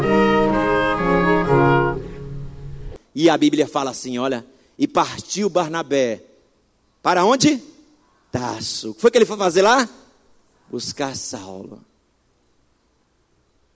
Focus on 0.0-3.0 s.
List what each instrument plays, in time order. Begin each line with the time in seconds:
0.00 double bass G3, saxophone D#4, viola A#4, oboe D#5
0.50 double bass G#3, viola G#4, oboe C5
0.97 double bass F3, saxophone C#4, oboe C#5
1.22 saxophone D#4
1.46 double bass C#3, saxophone F4, oboe A#4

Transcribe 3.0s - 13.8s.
E a Bíblia fala assim: olha, e partiu Barnabé. Para onde? Taço. O que foi que ele foi fazer lá? Buscar Saulo.